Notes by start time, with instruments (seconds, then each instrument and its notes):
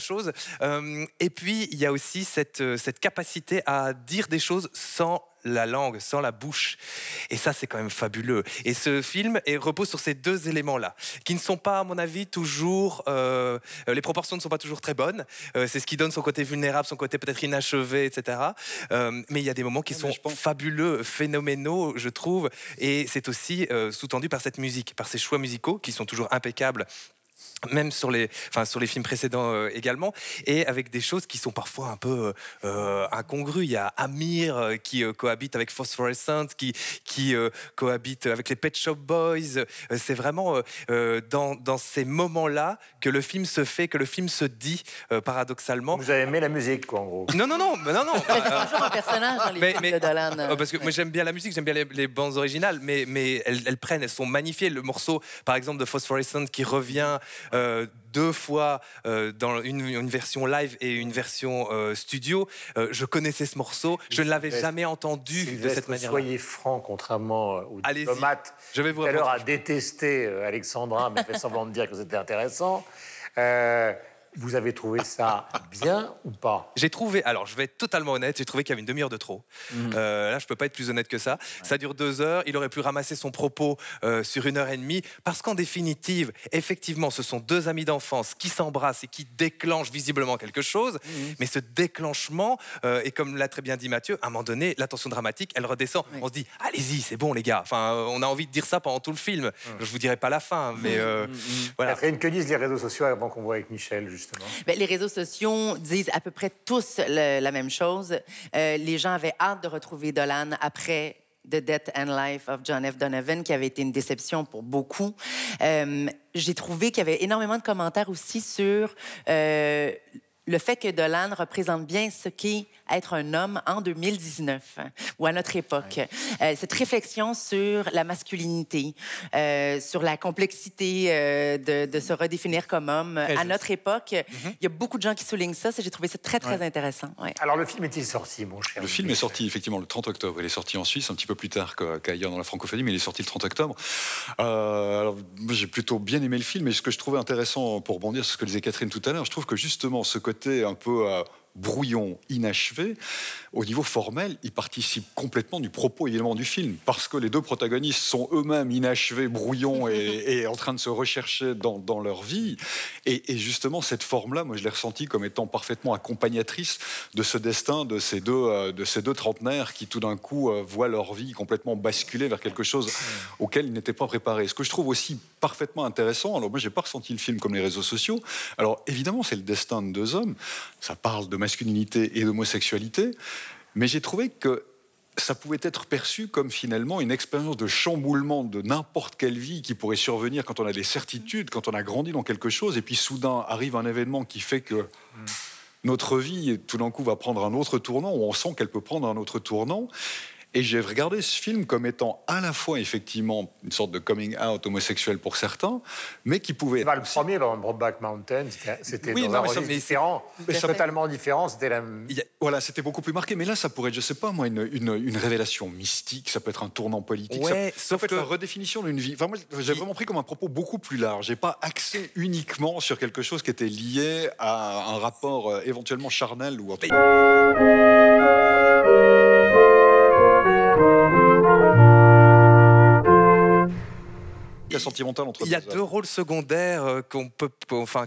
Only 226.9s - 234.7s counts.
226.90 tuba C#4, trombone C#4, horn G#4, trumpet F5
227.54 tuba C4, trombone G#4, trumpet D#5, horn D#5
228.18 tuba C#4, horn C#5, trumpet F5
228.36 horn D#5
228.53 horn C#5
228.82 tuba G3, trombone A#4, trumpet D#5
229.48 tuba A3, trombone F4, horn C5
230.11 trumpet C#5
230.17 tuba A#3
230.43 tuba F#3, trombone F#4, horn A#4
230.76 tuba D#3, trombone D#4, trumpet C5
231.11 tuba F3, trombone C4, horn A4
231.42 trombone F4, trumpet A#4
231.60 trombone D#4
231.73 tuba A#2, trombone D4, horn F4
233.01 tuba F3, trombone F4, horn A4, trumpet C5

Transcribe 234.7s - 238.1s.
cas sentimental entre. Il y a deux rôles secondaires euh, qu'on peut, enfin